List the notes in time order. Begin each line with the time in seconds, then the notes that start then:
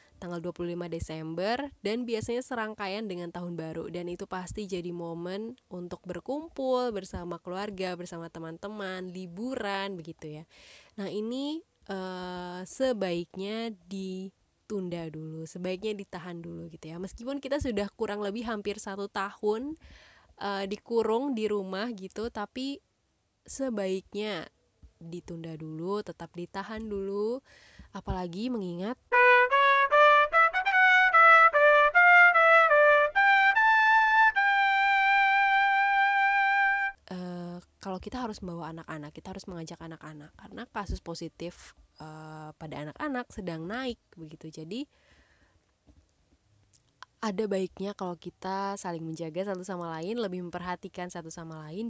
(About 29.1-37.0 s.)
29.12 B4
29.50 C#5
29.90 D5
30.32 E5
30.53 F#5
30.65 G5
30.72 F#5
31.12 E5
31.53 D5
31.94 F5
32.33 E5
32.69 D5
33.14 G5
33.54 A5
34.35 G5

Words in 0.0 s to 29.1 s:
tanggal 25 Desember dan biasanya serangkaian dengan tahun baru dan itu pasti jadi momen untuk berkumpul bersama keluarga, bersama teman-teman, liburan begitu ya. Nah, ini uh, sebaiknya ditunda dulu, sebaiknya ditahan dulu gitu ya. Meskipun kita sudah kurang lebih hampir satu tahun uh, dikurung di rumah gitu, tapi sebaiknya ditunda dulu, tetap ditahan dulu, apalagi mengingat